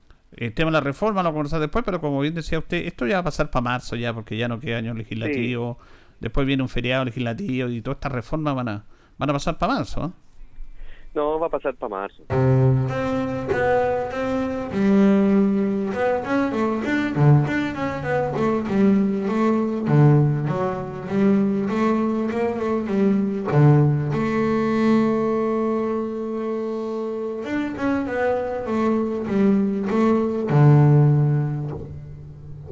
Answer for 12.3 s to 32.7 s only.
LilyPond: \new Staff \with { instrumentName = "double bass" } { \time 4/4 \tempo 4 = 99 c4 c'4 b4 c'4 | g2 b8 cis'8 a8 d'8 | d8 d'8 cis'8 b8 a8 g4 a8~ | a8 d4 fis4 g4 a8~ |
a8 ais8 a8 g4 d4 a8~ | a1~ | a4 d'8 cis'8 b4 a4 | g4 a4 d2 | }